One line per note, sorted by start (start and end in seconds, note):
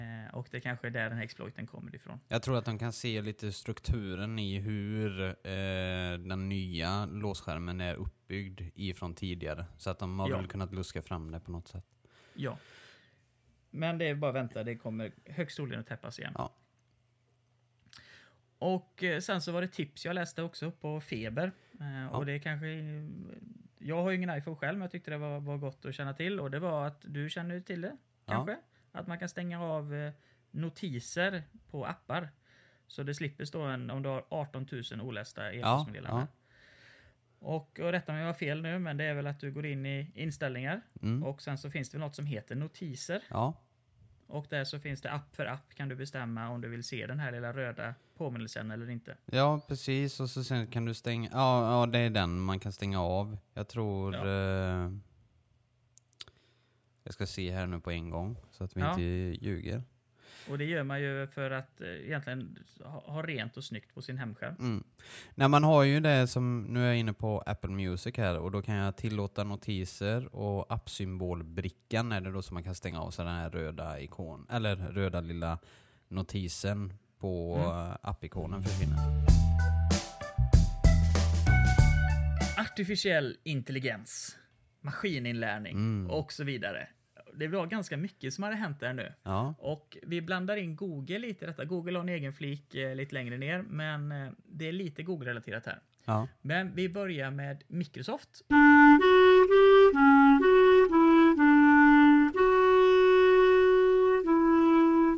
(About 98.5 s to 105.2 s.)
98.50 98.98 D4
98.98 99.46 F#4
99.47 99.92 G4
99.92 100.39 C#4
100.39 100.87 F#4
100.89 101.35 E4
101.35 102.30 D4
102.34 104.23 F#4
104.23 105.17 E4